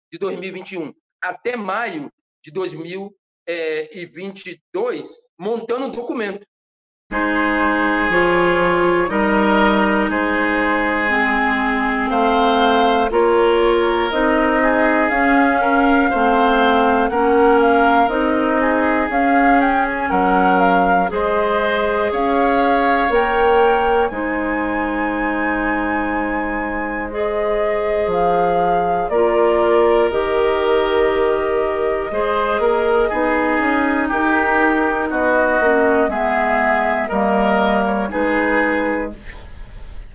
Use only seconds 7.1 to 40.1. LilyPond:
<<
  \new Staff \with { instrumentName = "flute" } { \time 4/4 \tempo 4 = 60 c''4 cis''4 dis''4 c''4 | gis'4 f''4 cis''4 dis''4 | f''2 fis''8 f''8 dis''4 | f''8 g''16 gis''16 fis''8 f''8 dis''4 f''4 |
g''4 gis''2. | dis''4 f''4 d''4 dis''4~ | dis''2. ais'4 | dis''4 e''4 dis''8. cis''16 b'4 | }
  \new Staff \with { instrumentName = "oboe" } { \time 4/4 gis'2 ais'4 gis'4~ | gis'4 c''4 ais'4. gis'8~ | gis'8 ais'8 c''4 ais'4. gis'8~ | gis'4 ais'4 c''4 cis''4~ |
cis''4 c''2.~ | c''2 ais'2~ | ais'4 c''8 ais'8 gis'4 g'4 | fis'4 gis'4 ais'4 gis'4 | }
  \new Staff \with { instrumentName = "clarinet" } { \time 4/4 dis'4 f'4 dis'2 | c'2 f'4 dis'4 | cis'4 c'4 cis'4 dis'4 | cis'2 gis'2 |
ais'4 dis'2. | gis'2 f'4 g'4~ | g'4 gis'4 dis'2~ | dis'8 cis'8 b4 ais4 dis'4 | }
  \new Staff \with { instrumentName = "bassoon" } { \time 4/4 gis4 f4 g4 gis4~ | gis4 a4 ais4 c'4 | cis'4 a4 ais4 c'4 | cis'4 fis4 gis4 cis'4 |
ais4 gis2.~ | gis4 f4 ais4 dis4~ | dis4 gis8 ais8 b8 cis'8 dis'4 | b8 ais8 gis4 g4 gis4 | }
>>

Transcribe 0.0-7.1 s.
de 2021 até maio de 2022 montando um documento.